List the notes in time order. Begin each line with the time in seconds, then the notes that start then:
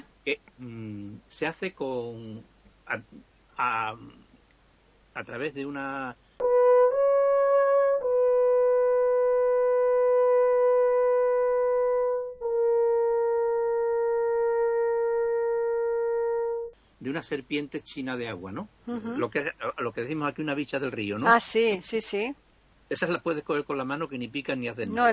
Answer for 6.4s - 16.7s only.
6.40 B4
6.91 C#5
8.01 B4
12.40 A#4